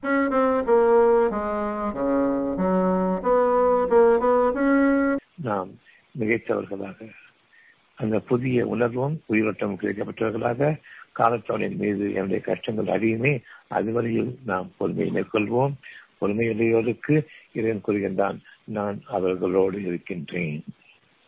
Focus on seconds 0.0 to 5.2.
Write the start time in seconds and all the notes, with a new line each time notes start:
0.03 C#4
0.30 C4
0.66 A#3
1.30 G#3
1.93 C#3
2.56 F#3
3.22 B3
3.89 A#3
4.19 B3
4.53 C#4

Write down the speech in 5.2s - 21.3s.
நாம் மிகைத்தவர்களாக அந்த புதிய உணர்வும் உயிரோட்டம் கிடைக்கப்பட்டவர்களாக காலத்தவனின் மீது என்னுடைய கஷ்டங்கள் அறியுமே அதுவரையில் நாம் பொறுமையை மேற்கொள்வோம். பொறுமையுடையோருக்கு இறைவன் கூறுகின்றான் நான் அவர்களோடு இருக்கின்றேன்.